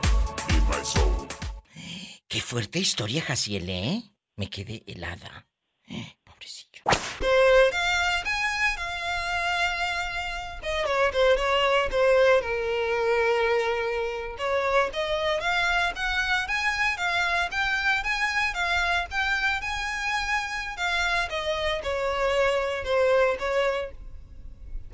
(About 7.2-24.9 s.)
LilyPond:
\new Staff \with { instrumentName = "violin" } { \time 4/4 \tempo 4 = 115 c''4 f''4 gis''4 f''4~ | f''2~ f''8 dis''8 cis''8 c''8 | cis''4 c''4 ais'2~ | ais'4.~ ais'16 cis''4 dis''4 f''16~ |
f''8. fis''4 gis''4 f''4 g''16~ | g''8. gis''4 f''4 g''4 gis''16~ | gis''2 f''4 dis''4 | cis''2 c''4 cis''4 | }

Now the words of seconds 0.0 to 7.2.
in my soul. Qué fuerte historia, Jaciel, ¿eh? Me quedé helada. Eh, pobrecillo.